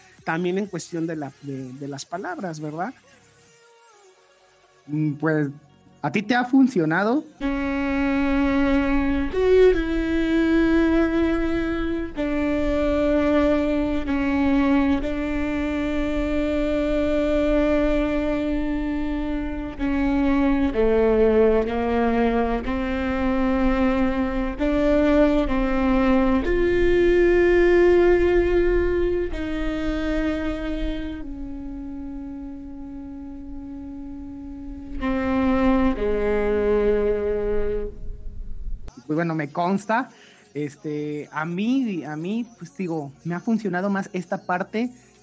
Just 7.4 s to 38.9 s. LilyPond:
\new Staff \with { instrumentName = "viola" } { \time 4/4 \tempo 4 = 63 cis'2 fis'8 e'4.~ | e'4 d'2 cis'4 | d'1~ | d'4 cis'4 a4 ais4 |
c'2 d'4 c'4 | f'2. dis'4~ | dis'4 cis'2.~ | cis'4 c'4 gis2 | }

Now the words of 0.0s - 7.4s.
También en cuestión de, la, de las palabras, ¿verdad? Mm, pues a ti te ha funcionado,